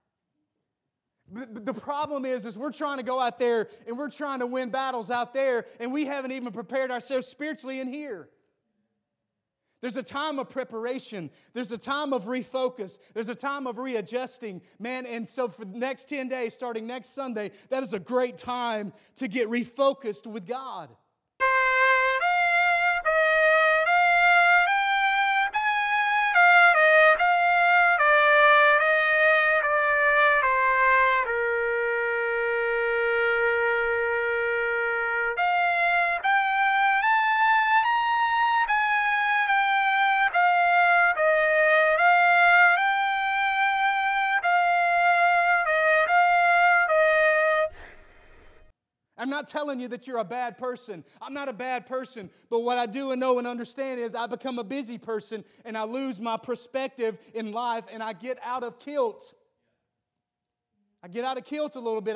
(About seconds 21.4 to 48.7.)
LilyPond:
\new Staff \with { instrumentName = "trumpet" } { \time 4/4 \tempo 4 = 73 c''4 f''4 dis''4 f''4 | g''4 gis''4 f''8 dis''8 f''4 | d''4 dis''4 d''4 c''4 | ais'1~ |
ais'4 f''4 g''4 a''4 | ais''4 gis''4 g''4 f''4 | dis''4 f''4 g''2 | f''4. dis''8 f''4 dis''4 | }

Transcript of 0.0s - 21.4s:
But The problem is, is we're trying to go out there and we're trying to win battles out there, and we haven't even prepared ourselves spiritually in here. There's a time of preparation. There's a time of refocus. There's a time of readjusting. Man, and so for the next 10 days, starting next Sunday, that is a great time to get refocused with God.